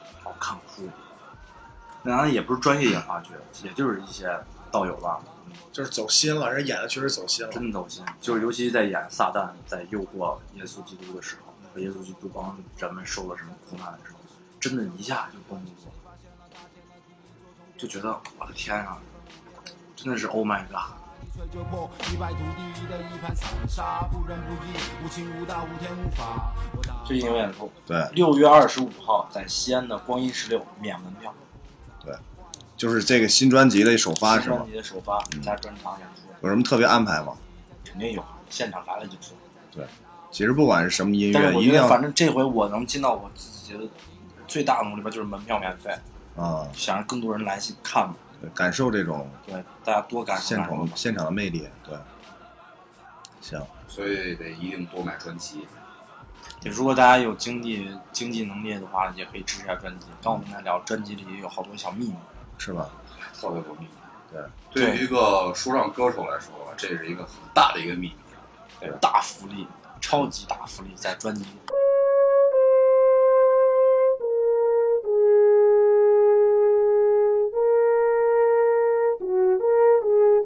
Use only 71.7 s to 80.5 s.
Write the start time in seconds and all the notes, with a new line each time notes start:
71.70 C#5
72.51 C5
74.20 A#4
75.04 G#4
77.52 A#4
79.20 F#4
79.60 A#4
80.01 G#4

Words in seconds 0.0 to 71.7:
好看哭。那当然也不是专业演话剧，也就是一些道友吧，嗯就是走心了，人演的确实走心了。真走心，就是尤其在演撒旦在诱惑耶稣基督的时候，和耶稣基督帮人们受了什么苦难的时候，真的一下就绷不住，就觉得我的天啊，真的是 Oh my God！吹就破，一败涂地的一盘散沙，不仁不义，无情无道，无天无法。我打最近有演出，对，六月二十五号在西安的光阴十六免门票，对就是这个新专辑的首发是吗新专？辑的首发加专场演出，有什么特别安排吗？肯定有，现场来了就知道。其实不管是什么音乐，但是我觉得，一定要反正这回我能尽到我自己的最大的努力吧，就是门票免费，啊，想让更多人来看嘛，对感受这种对，大家多感受现。场现场的魅力。对，行，所以得一定多买专辑。对，如果大家有经济经济能力的话，也可以支持一下专辑。刚我们在聊，专辑里有好多小秘密。是吧？特别多秘密。对，对于一个说唱歌手来说，这是一个很大的一个秘密。对，大福利，超级大福利，在专辑